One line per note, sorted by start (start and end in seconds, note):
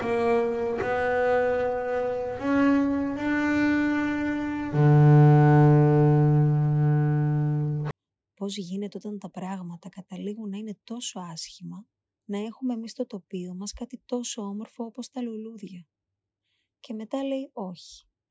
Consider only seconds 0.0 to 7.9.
0.00 0.79 A#3
0.81 2.38 B3
2.38 3.16 C#4
3.16 4.73 D4
4.73 7.88 D3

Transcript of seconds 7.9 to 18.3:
Πώς γίνεται όταν τα πράγματα καταλήγουν να είναι τόσο άσχημα, να έχουμε εμείς στο τοπίο μας κάτι τόσο όμορφο όπως τα λουλούδια. Και μετά λέει όχι.